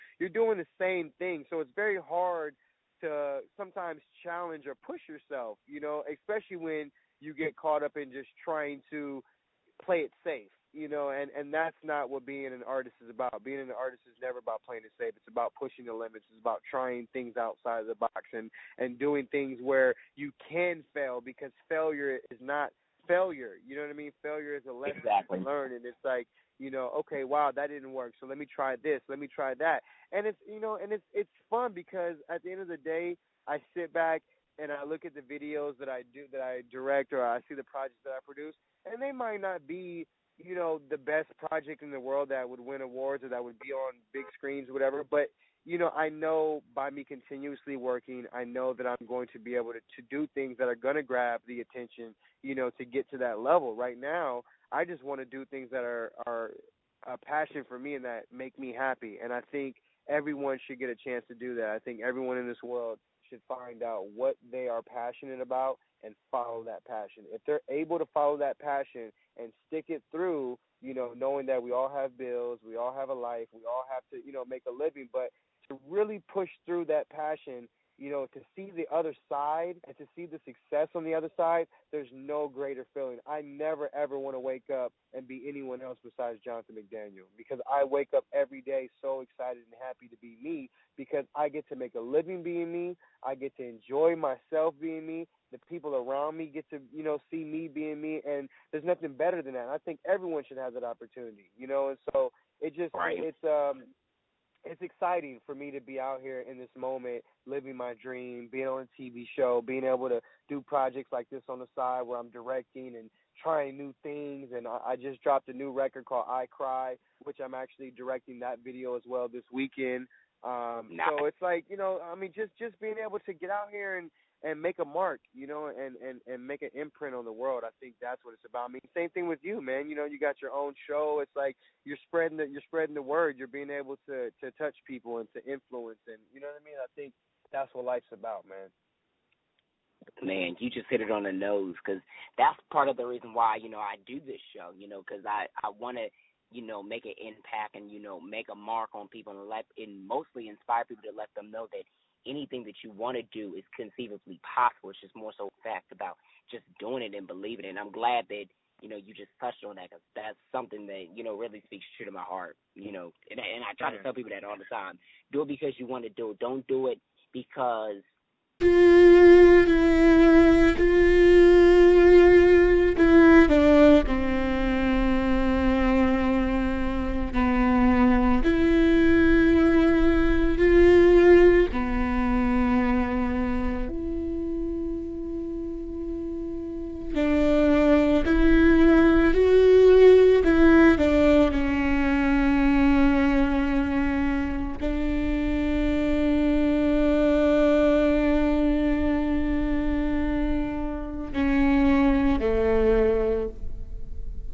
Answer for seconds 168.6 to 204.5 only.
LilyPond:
\new Staff \with { instrumentName = "viola" } { \time 4/4 \tempo 4 = 55 f'4 e'4 f'2 | e'8 d'8 c'2. | b4 e'2 f'4 | b2 e'2~ |
e'4 d'4 e'4 fis'4 | e'8 d'8 cis'2. | d'1~ | d'2 cis'4 a4 | }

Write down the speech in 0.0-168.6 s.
you're doing the same thing. So it's very hard to sometimes challenge or push yourself, you know, especially when you get caught up in just trying to play it safe you know, and and that's not what being an artist is about. Being an artist is never about playing it safe. It's about pushing the limits. It's about trying things outside of the box and and doing things where you can fail because failure is not failure. You know what I mean? Failure is a lesson exactly. to learn, and it's like you know, okay, wow, that didn't work. So let me try this. Let me try that. And it's you know, and it's it's fun because at the end of the day, I sit back and I look at the videos that I do that I direct or I see the projects that I produce, and they might not be you know the best project in the world that would win awards or that would be on big screens or whatever but you know i know by me continuously working i know that i'm going to be able to to do things that are going to grab the attention you know to get to that level. Right now i just want to do things that are are a passion for me and that make me happy and i think everyone should get a chance to do that. I think everyone in this world should find out what they are passionate about and follow that passion. If they're able to follow that passion and stick it through, you know, knowing that we all have bills, we all have a life, we all have to, you know, make a living, but to really push through that passion you know, to see the other side and to see the success on the other side, there's no greater feeling. I never ever want to wake up and be anyone else besides Jonathan McDaniel because I wake up every day so excited and happy to be me because I get to make a living being me. I get to enjoy myself being me. The people around me get to, you know, see me being me and there's nothing better than that. I think everyone should have that opportunity, you know, and so it just right. it's um it's exciting for me to be out here in this moment, living my dream, being on a TV show, being able to do projects like this on the side where I'm directing and trying new things. And I, I just dropped a new record called I Cry, which I'm actually directing that video as well this weekend. Um, nice. So it's like you know, I mean, just just being able to get out here and and make a mark, you know, and and and make an imprint on the world. I think that's what it's about. I mean, same thing with you, man. You know, you got your own show. It's like you're spreading the you're spreading the word. You're being able to to touch people and to influence, and you know what I mean. I think that's what life's about, man. Man, you just hit it on the nose because that's part of the reason why you know I do this show. You know, because I I want to you know make an impact and you know make a mark on people and let and mostly inspire people to let them know that anything that you want to do is conceivably possible. It's just more so fact about just doing it and believing it. And I'm glad that you know you just touched on that because that's something that you know really speaks true to my heart. You know, and, and I try to tell people that all the time. Do it because you want to do it. Don't do it because